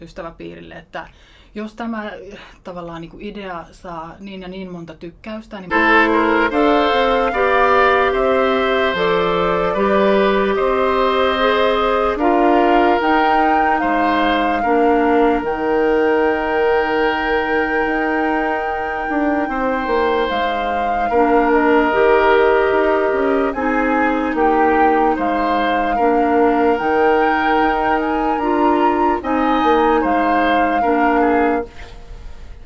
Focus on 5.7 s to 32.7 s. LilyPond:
<<
  \new Staff \with { instrumentName = "flute" } { \time 4/4 \tempo 4 = 74 c''4 f''2 e''4 | d''2 dis''2 | f''4 g''4 f''2 | g''1~ |
g''2 f''4. dis''8~ | dis''2 gis''4 g''4 | f''2 g''4. gis''8 | ais''4 gis''4 f''2 | }
  \new Staff \with { instrumentName = "oboe" } { \time 4/4 a'8 ais'8 c''4 d''4 c''4~ | c''4 b'4 c''2 | ais'2 c''4 ais'4~ | ais'1~ |
ais'4 c''2 ais'4~ | ais'2 gis'4 g'4 | c''4 ais'2.~ | ais'4 dis''4 c''4 ais'8 gis'8 | }
  \new Staff \with { instrumentName = "clarinet" } { \time 4/4 e'4 a'4 g'2 | a'4 g'2 gis'4 | f'4 dis'2 d'4 | dis'1~ |
dis'2. d'4 | g'2 dis'2~ | dis'4 d'4 dis'2 | f'4 dis'2 d'4 | }
  \new Staff \with { instrumentName = "bassoon" } { \time 4/4 a4 d'8 c'8 b4 c'4 | f4 g4 c'2 | d'4 dis'4 gis4 ais4 | dis2. dis'4~ |
dis'8 d'8 c'8 ais8 gis4 ais4 | dis4 dis'8 cis'8 c'4 ais4 | gis4 ais4 dis4 dis'4 | d'4 c'8 ais8 gis4 ais4 | }
>>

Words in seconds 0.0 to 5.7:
ystäväpiirille, että jos tämä tavallaan niin kuin idea saa niin ja niin monta tykkäystä, niin